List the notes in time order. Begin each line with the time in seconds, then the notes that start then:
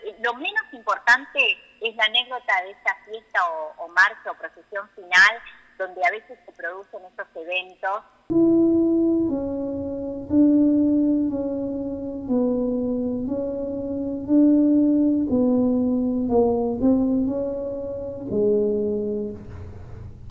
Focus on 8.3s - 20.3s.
8.30 E4
9.29 C#4
10.29 D4
11.29 C#4
12.28 B3
13.27 C#4
14.27 D4
15.30 B3
16.29 A#3
16.80 C4
17.26 C#4
18.30 G#3